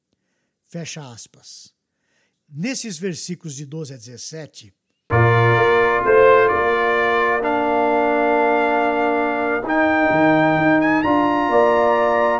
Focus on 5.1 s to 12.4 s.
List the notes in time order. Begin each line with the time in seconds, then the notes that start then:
5.10 A#2 F4 A#4 D5
5.56 A#3
6.04 A3 C5
6.48 A#3 A#4 D5
7.41 D4 F5
9.62 D#4 G5
10.10 D#3
10.57 D#4
10.80 G#5
11.02 D4 F4 A#5
11.49 A#3 D5